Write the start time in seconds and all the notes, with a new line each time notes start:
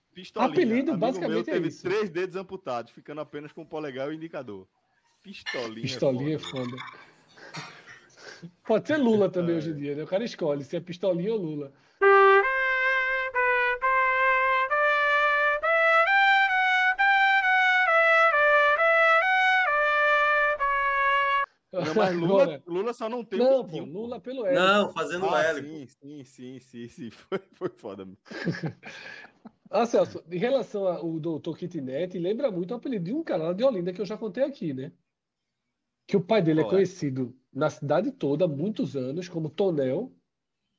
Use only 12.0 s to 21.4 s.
12.01 G4
12.42 C5
13.33 B4
13.82 C5
14.69 D5
15.62 E5
16.06 G5
16.49 F#5
16.97 G5
17.42 F#5
17.86 E5
18.32 D5
18.77 E5
19.21 F#5
19.66 D5
20.59 C#5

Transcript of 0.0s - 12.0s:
Pistolinha. Apelido basicamente meu, é teve isso. três dedos amputados, ficando apenas com o polegar e o indicador. Pistolinha. Pistolinha é foda. Pode ser Lula também é. hoje em dia, né? O cara escolhe se é pistolinha ou Lula.